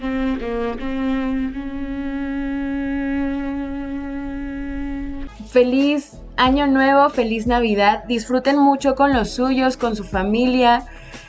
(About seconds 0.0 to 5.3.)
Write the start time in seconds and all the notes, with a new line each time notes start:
0.00 C4
0.41 A#3
0.79 C4
1.53 C#4